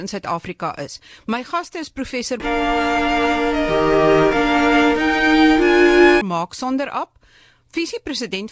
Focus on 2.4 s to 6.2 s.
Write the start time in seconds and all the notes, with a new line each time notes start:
2.40 A#3 D4 A#4 F5
3.52 D#5
3.68 D#3 G4
4.31 A#3 D4 F5
4.95 D#4 G5
5.57 D4 F4 G#5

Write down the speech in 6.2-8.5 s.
Maak Sonderap, visiepresident